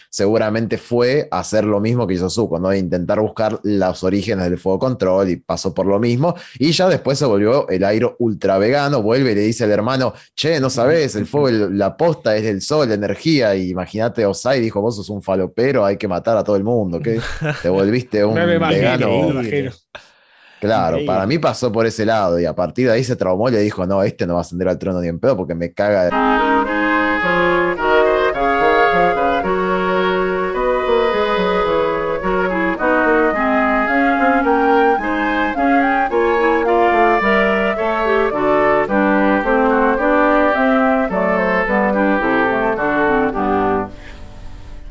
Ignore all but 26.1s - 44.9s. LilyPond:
<<
  \new Staff \with { instrumentName = "flute" } { \time 4/4 \tempo 4 = 108 gis'8 ais'8 c''4 cis''4 dis''4 | f''2 cis''2 | dis''2 cis''2 | dis''2 f''4 g''4 |
gis''4 f''8 g''8 gis''4 f''4 | e''2 d''4 b'4 | c''4 d''4 e''4 d''8 c''8 | b'4 a'2 g'4 | }
  \new Staff \with { instrumentName = "oboe" } { \time 4/4 dis'4 gis'2 ais'8 c''8 | cis''4. b'8 ais'2 | b'2. ais'8 gis'8 | fis'4 gis'2 ais'4 |
c''4 gis'4 cis''4 d''4~ | d''4 cis''4 a'4 g'4~ | g'8 fis'8 g'2 a'4~ | a'8 g'4. fis'4 d'4 | }
  \new Staff \with { instrumentName = "clarinet" } { \time 4/4 c'8 cis'8 dis'4 f'4 fis'4 | gis'2 fis'2~ | fis'4 gis'2 fis'8 e'8 | dis'4 c'4 cis'2 |
dis'4 cis'4 f'8 e'8 f'4 | ais'4 a'8 g'8 fis'4 d'4 | c'4 d'4 c'4 a4 | b8 d'8 e'8 a8 d'8 c'8 b4 | }
  \new Staff \with { instrumentName = "bassoon" } { \time 4/4 gis2 f4 dis4 | cis8 dis8 f8 cis8 fis2 | b8 ais8 gis8 fis8 e4 fis4 | b8 ais8 gis4 cis'8 c'8 ais4 |
gis4 cis'4 ais4. a8 | g4 a4 d4 g4 | a4 b4 c'4 fis4 | g4 c4 d4 g,4 | }
>>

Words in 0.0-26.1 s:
seguramente fue hacer lo mismo que hizo Zuko, ¿no? Intentar buscar los orígenes del fuego control y pasó por lo mismo, y ya después se volvió el airo ultra vegano, vuelve y le dice al hermano, che, no sabes, el fuego, el- la posta es el sol, la energía, y imagínate Osai dijo, vos sos un falopero, hay que matar a todo el mundo, ¿qué? Te volviste un No me imagino, vegano. no me. Claro, Increíble. para mí pasó por ese lado y a partir de ahí se traumó y le dijo, no, este no va a ascender al trono ni en pedo porque me caga